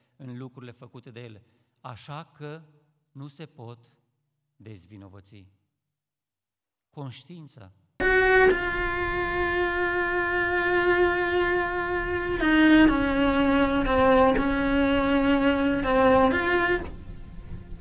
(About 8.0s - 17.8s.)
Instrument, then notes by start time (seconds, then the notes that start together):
cello
8.00 F#4
8.51 F4
12.40 D#4
12.88 C#4
13.86 C4
14.37 C#4
15.84 C4
16.31 F4